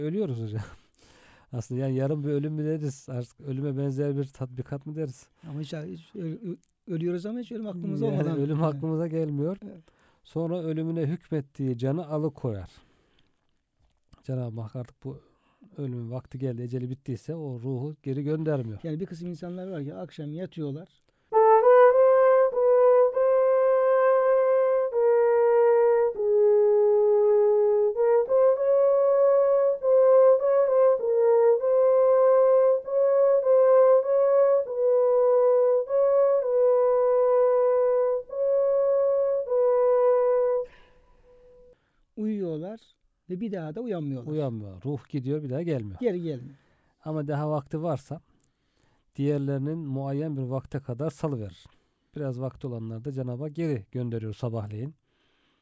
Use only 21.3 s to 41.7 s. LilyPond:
\new Staff \with { instrumentName = "horn" } { \time 4/4 \tempo 4 = 99 a'8 b'8 c''4 b'4 c''4~ | c''2 ais'2 | gis'2. ais'8 c''8 | cis''2 c''4 cis''8 c''8 |
ais'4 c''2 cis''4 | c''4 cis''4 b'2 | cis''4 b'2. | cis''2 b'2 | }